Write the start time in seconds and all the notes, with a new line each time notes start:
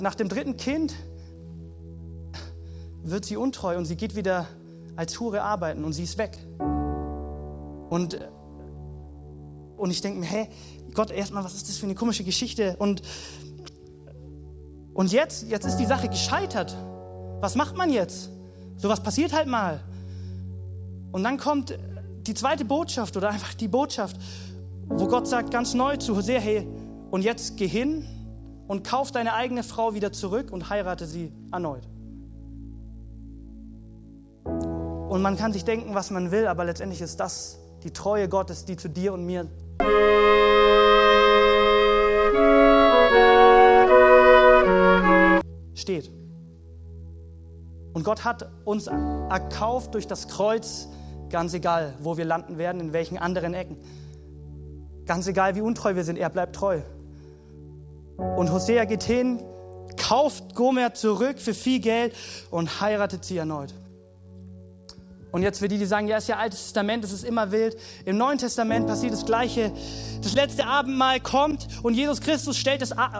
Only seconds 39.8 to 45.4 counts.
39.80 G#3 G#4 C5 D#5
42.31 C#4 C#5 E5
42.89 B3
43.09 A#3 F#4 F#5
43.87 B3 B4 D#5
44.62 F#3 A#4 C#5
45.02 E4 G#4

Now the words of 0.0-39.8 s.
Nach dem dritten Kind wird sie untreu und sie geht wieder als Hure arbeiten und sie ist weg. Und, und ich denke mir, hä, Gott, erstmal, was ist das für eine komische Geschichte? Und, und jetzt, jetzt ist die Sache gescheitert. Was macht man jetzt? So was passiert halt mal. Und dann kommt die zweite Botschaft oder einfach die Botschaft, wo Gott sagt ganz neu zu Hosea, hey, und jetzt geh hin und kauf deine eigene Frau wieder zurück und heirate sie erneut. Und man kann sich denken, was man will, aber letztendlich ist das die Treue Gottes, die zu dir und mir